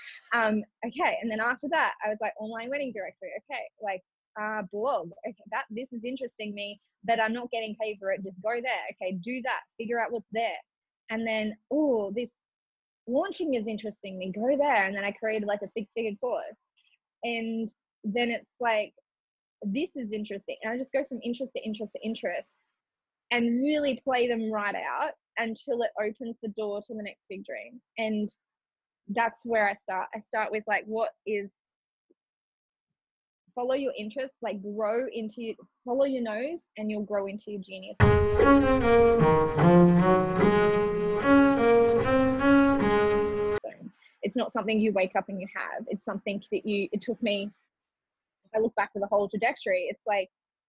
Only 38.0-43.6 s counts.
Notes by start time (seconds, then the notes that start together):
38.00 G#3
38.42 C#4
38.61 C4
38.81 A#3
39.20 D#3
39.61 F3
40.00 F#3
40.42 G#3
41.23 C#4
41.57 A#3
42.04 C4
42.39 C#4
42.80 G#3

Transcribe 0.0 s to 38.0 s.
Um, okay. And then after that, I was like, online wedding directory. Okay. Like, uh, blog. Okay. That, this is interesting me, but I'm not getting paid for it. Just go there. Okay. Do that. Figure out what's there. And then, oh, this launching is interesting me. Go there. And then I created like a six figure course. And then it's like, this is interesting. And I just go from interest to interest to interest and really play them right out until it opens the door to the next big dream. And that's where I start. I start with like, what is follow your interests, like grow into follow your nose and you'll grow into your genius